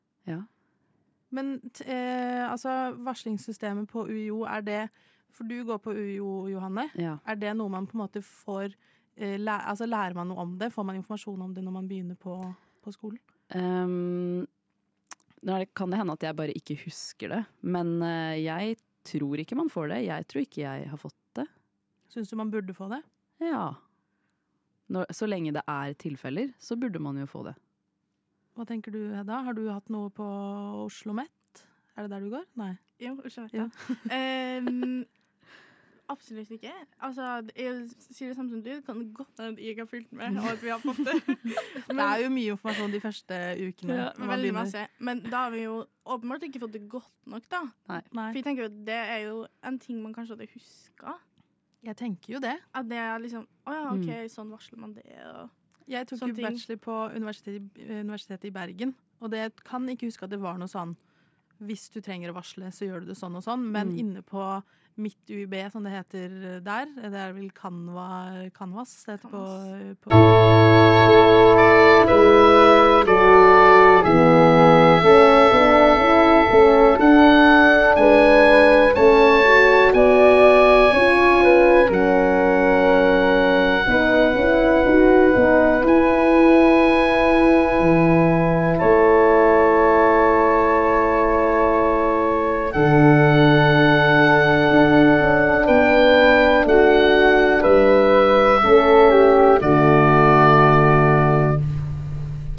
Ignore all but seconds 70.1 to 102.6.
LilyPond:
<<
  \new Staff \with { instrumentName = "oboe" } { \time 4/4 \tempo 4 = 61 cis''4. d''8 e''4 d''4 | e''2. fis''4 | gis''4 a''4 gis''2 | fis''1 |
gis''2. a''4~ | a''2. fis''4~ | fis''2 g''4 fis''4 | e''2 d''2 | }
  \new Staff \with { instrumentName = "flute" } { \time 4/4 a'2 b'4 a'4 | gis'4 a'2. | b'4 cis''4 d''4 cis''8 b'8 | ais'2 b'2~ |
b'2. cis''4~ | cis''2. a'4~ | a'2 b'4 fis'4 | b'4 a'8 g'8 fis'2 | }
  \new Staff \with { instrumentName = "horn" } { \time 4/4 e'2. fis'4 | b4 cis'8 d'8 e'8 cis'8 d'4~ | d'4 cis'8 fis'4. f'4 | cis'2 dis'8 e'8 fis'8 dis'8 |
e'1~ | e'2. d'4~ | d'1~ | d'4 cis'4 a2 | }
  \new Staff \with { instrumentName = "tuba" } { \time 4/4 a,4 a4 gis4 fis4 | e4 a8 b8 cis'8 a8 d'4 | gis4 a4 b4 cis'4 | fis2 b8 cis'8 dis'8 b8 |
e'2 e4 a4~ | a2. d4~ | d4 d'8 cis'8 b4 a4 | g4 a4 d2 | }
>>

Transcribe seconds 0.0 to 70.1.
Ja. Men eh, altså, varslingssystemet på UiO, er det For du går på UiO, Johanne. Ja. Er det noe man på en måte får eh, læ Altså lærer man noe om det? Får man informasjon om det når man begynner på, på skolen? Um, nå det- kan det hende at jeg bare ikke husker det, men eh, jeg tror ikke man får det. Jeg tror ikke jeg har fått det. Syns du man burde få det? Ja. Når, så lenge det er tilfeller, så burde man jo få det. Hva tenker du, Hedda? Har du hatt noe på Oslo Met? Er det der du går? Nei. Jo, unnskyld. Ja. um, absolutt ikke. Altså, jeg sier det samme som du. Det kan godt hende jeg ikke har fulgt med, og at vi har fått det. Det er jo mye informasjon de første ukene. Ja, veldig begynner. masse. Men da har vi jo åpenbart ikke fått det godt nok, da. Nei. For jeg tenker jo at det er jo en ting man kanskje hadde huska. Jeg tenker jo det. At det er liksom Å ja, OK, Mm. sånn varsler man det, og Jeg tok jo bachelor på universitetet, i- universitetet i Bergen, og det kan ikke huske at det var noe sånn hvis du trenger å varsle, så gjør du det sånn og sånn. Men Mm. inne på mitt UiB, som det heter der, det er vel Canva, Canvas det heter på, på